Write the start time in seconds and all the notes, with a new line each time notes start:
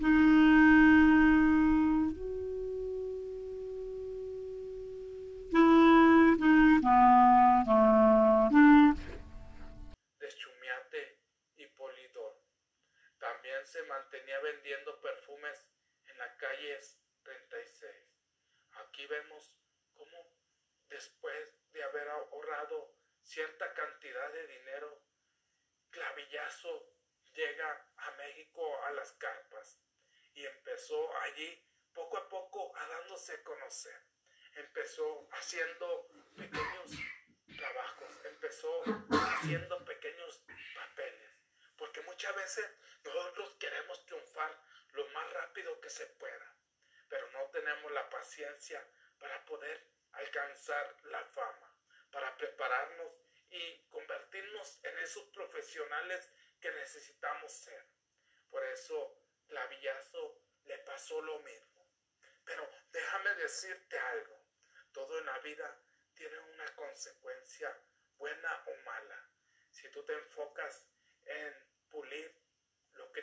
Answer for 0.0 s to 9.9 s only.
0.00 D#4
2.11 F#4
5.51 E4
6.37 D#4
6.81 B3
7.65 A3
8.50 D4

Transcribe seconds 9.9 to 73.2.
de Chumiate y Polidor. También se mantenía vendiendo perfumes en las calles 36. Aquí vemos cómo después de haber ahorrado cierta cantidad de dinero, Clavillazo llega a México a las carpas y empezó allí poco a poco a dándose a conocer. Empezó haciendo pequeños trabajos, empezó haciendo pequeños papeles, porque muchas veces nosotros queremos triunfar lo más rápido que se pueda, pero no tenemos la paciencia para poder alcanzar la fama, para prepararnos y convertirnos en esos profesionales que necesitamos ser. Por eso Clavillazo le pasó lo mismo. Pero déjame decirte algo, todo en la vida tiene una consecuencia buena o mala. Si tú te enfocas en pulir lo que